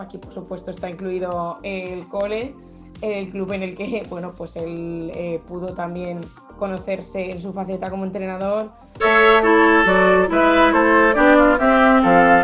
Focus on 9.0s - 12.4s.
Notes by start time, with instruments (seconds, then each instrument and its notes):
9.00 bassoon A3, clarinet A4, oboe C#5, flute E5
9.42 clarinet E4, oboe A4, flute C#5
9.85 bassoon F#3, clarinet F#4, flute D5
10.26 bassoon G#3, clarinet E4, oboe B4
10.32 flute E5
10.72 bassoon A3, oboe A4, flute C5
11.13 bassoon B3, clarinet D4, oboe G4, flute D5
11.37 oboe F4
11.58 bassoon C4, clarinet C4, oboe G4, flute E5
12.02 bassoon F3, oboe A4, flute F5